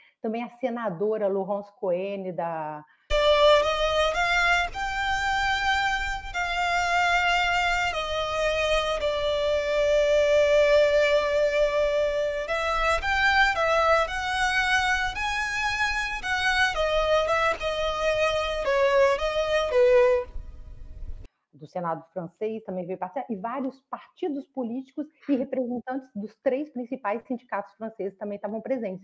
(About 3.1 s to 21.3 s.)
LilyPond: \new Staff \with { instrumentName = "violin" } { \time 4/4 \tempo 4 = 112 d''4 dis''4 f''4 g''4~ | g''2 f''2~ | f''4 dis''2 d''4~ | d''1~ |
d''4. e''4 g''4 e''8~ | e''8 fis''2 gis''4.~ | gis''8 fis''4 dis''4 e''8 dis''4~ | dis''4 cis''4 dis''4 b'4 | }